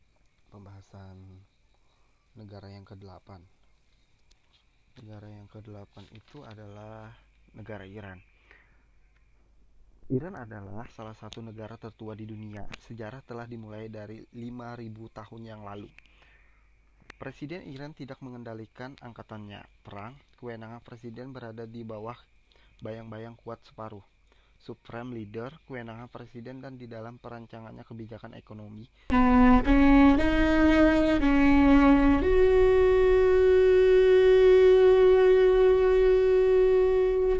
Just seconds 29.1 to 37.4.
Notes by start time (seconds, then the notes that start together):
29.10 B3
29.65 C#4
30.18 D#4
31.20 C#4
32.22 F#4